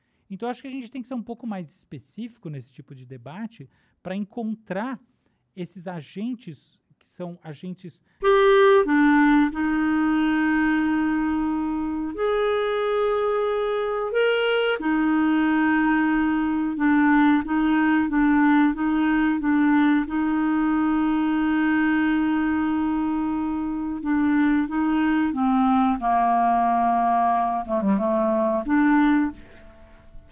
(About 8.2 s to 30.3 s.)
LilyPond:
\new Staff \with { instrumentName = "clarinet" } { \time 4/4 \tempo 4 = 91 g'4 d'4 dis'2~ | dis'2 gis'2~ | gis'4 ais'4 dis'2~ | dis'4 d'4 dis'4 d'4 |
dis'4 d'4 dis'2~ | dis'1 | d'4 dis'4 c'4 ais4~ | ais4. a16 g16 a4 d'4 | }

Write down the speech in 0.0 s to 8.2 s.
Então, acho que a gente tem que ser um pouco mais específico nesse tipo de debate para encontrar esses agentes que são agentes